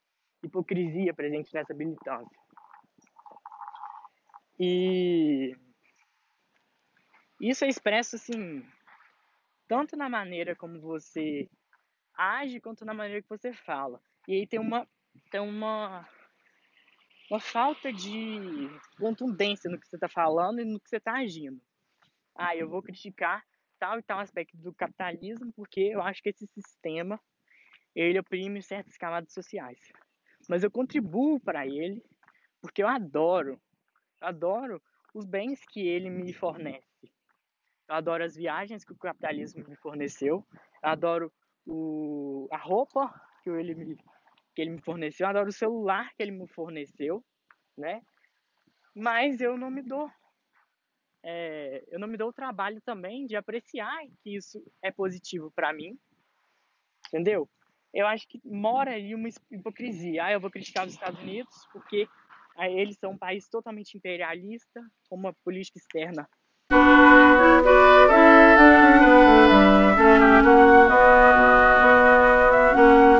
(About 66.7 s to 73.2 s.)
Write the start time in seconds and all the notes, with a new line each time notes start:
66.70 B3 D4 F#4 B4
67.37 E4 C#5
67.63 F#4 B4 D5
68.07 C#4 E4 A4 E5
68.56 D4 F#5
68.81 C#4
69.00 B3 B4
69.25 A3
69.48 G3 E5
69.95 A3 C#4 A4
70.20 G4
70.43 A#3 F#4 F#5
70.86 B3 D#5
71.34 B2
71.81 B3
72.51 E5
72.72 A#3 C#4 F#5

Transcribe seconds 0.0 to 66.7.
hipocrisia presente nessa militância. E isso é expresso assim, tanto na maneira como você age, quanto na maneira que você fala. E aí tem uma, tem uma, uma falta de contundência no que você está falando e no que você está agindo. Ah, eu vou criticar tal e tal aspecto do capitalismo porque eu acho que esse sistema ele oprime certas camadas sociais. Mas eu contribuo para ele porque eu adoro, adoro os bens que ele me fornece. Eu adoro as viagens que o capitalismo me forneceu. Eu adoro o, a roupa que ele, me, que ele me forneceu. Eu adoro o celular que ele me forneceu, né? Mas eu não me dou. É, eu não me dou o trabalho também de apreciar que isso é positivo para mim, entendeu? Eu acho que mora ali uma hipocrisia. Ah, eu vou criticar os Estados Unidos porque ah, eles são um país totalmente imperialista, com uma política externa